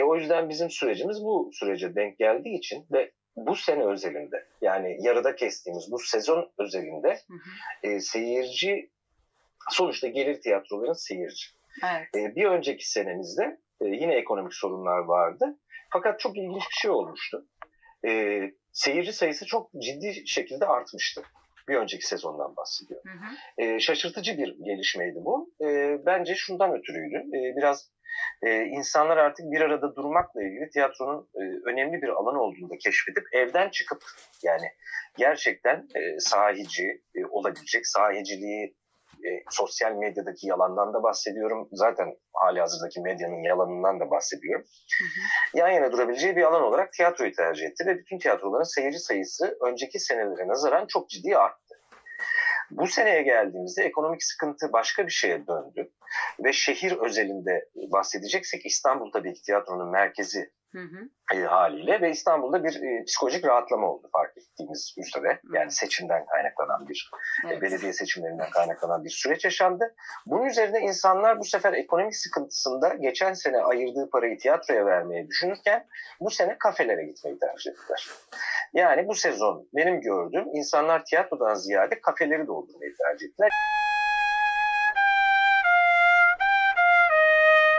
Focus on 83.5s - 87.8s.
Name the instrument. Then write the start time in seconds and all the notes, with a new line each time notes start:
trumpet
83.50 G#5
84.94 G5
85.63 F5
86.39 G5
86.76 F5
87.09 D#5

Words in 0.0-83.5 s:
E, o yüzden bizim sürecimiz bu sürece denk geldiği için ve bu sene özelinde yani yarıda kestiğimiz bu sezon özelinde hı hı. E, seyirci sonuçta gelir tiyatroların seyirci. Evet. E, bir önceki senemizde e, yine ekonomik sorunlar vardı. Fakat çok ilginç bir şey olmuştu. E, seyirci sayısı çok ciddi şekilde artmıştı. Bir önceki sezondan bahsediyorum. Hı hı. E, şaşırtıcı bir gelişmeydi bu. E, bence şundan ötürüydü. E, biraz e, insanlar artık bir arada durmakla ilgili tiyatronun e, önemli bir alan olduğunu da keşfedip evden çıkıp yani gerçekten e, sahici e, olabilecek, sahiciliği e, sosyal medyadaki yalandan da bahsediyorum. Zaten hali hazırdaki medyanın yalanından da bahsediyorum. Hı hı. Yan yana durabileceği bir alan olarak tiyatroyu tercih etti ve bütün tiyatroların seyirci sayısı önceki senelere nazaran çok ciddi arttı. Bu seneye geldiğimizde ekonomik sıkıntı başka bir şeye döndü ve şehir özelinde bahsedeceksek İstanbul tabii ki tiyatronun merkezi Hı hı. E, haliyle ve İstanbul'da bir e, psikolojik rahatlama oldu fark ettiğimiz üzere. Yani seçimden kaynaklanan bir, e, evet. e, belediye seçimlerinden kaynaklanan bir süreç yaşandı. Bunun üzerine insanlar bu sefer ekonomik sıkıntısında geçen sene ayırdığı parayı tiyatroya vermeyi düşünürken bu sene kafelere gitmeyi tercih ettiler. Yani bu sezon benim gördüğüm insanlar tiyatrodan ziyade kafeleri doldurmayı tercih ettiler.